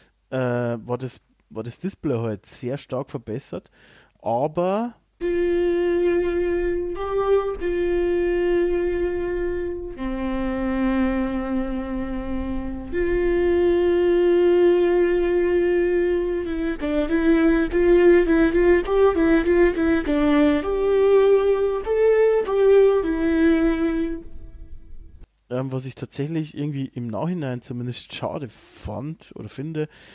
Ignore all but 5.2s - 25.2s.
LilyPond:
\new Staff \with { instrumentName = "viola" } { \time 4/4 \tempo 4 = 101 f'2. g'4 | f'1 | c'1~ | c'4 f'2.~ |
f'2. e'8 d'8 | e'4 f'4 e'8 f'8 g'8 e'8 | f'8 e'8 d'4 g'2 | a'4 g'4 e'2 | }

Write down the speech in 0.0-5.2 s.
äh, war, das, war das Display halt sehr stark verbessert. Aber